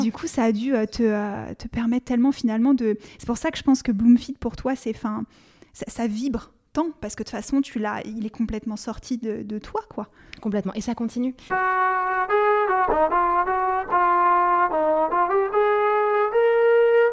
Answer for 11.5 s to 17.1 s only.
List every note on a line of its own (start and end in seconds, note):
11.50 12.29 F#4
12.29 12.68 G#4
12.68 12.88 F#4
12.91 13.10 D#4
13.10 13.46 F4
13.46 13.86 F#4
13.91 14.71 F4
14.71 15.10 D#4
15.10 15.29 F4
15.29 15.49 G4
15.52 16.32 G#4
16.32 17.12 A#4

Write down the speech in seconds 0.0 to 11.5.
Du coup, ça a dû te, te, permettre tellement, finalement, de. C'est pour ça que je pense que Bloomfit, pour toi, c'est. Fin, ça vibre parce que de toute façon, tu l'as, il est complètement sorti de, toi, quoi. Complètement. Et ça continue.